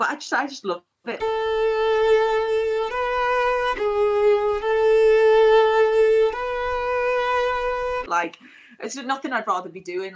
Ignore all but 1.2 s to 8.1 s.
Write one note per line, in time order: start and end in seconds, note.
1.20 2.90 A4
2.90 3.76 B4
3.78 4.61 G#4
4.61 6.32 A4
6.32 8.04 B4